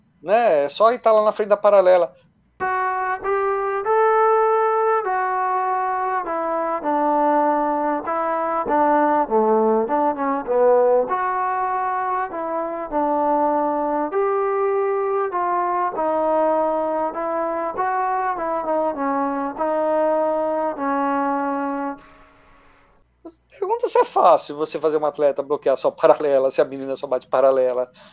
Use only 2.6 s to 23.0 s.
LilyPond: \new Staff \with { instrumentName = "trombone" } { \time 4/4 \tempo 4 = 99 fis'4 g'4 a'2 | fis'2 e'4 d'4~ | d'4 e'4 d'4 a4 | d'8 cis'8 b4 fis'2 |
e'4 d'2 g'4~ | g'4 f'4 dis'2 | e'4 fis'4 e'8 dis'8 cis'4 | dis'2 cis'2 | }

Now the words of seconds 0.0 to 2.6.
né? É só estar lá na frente da paralela.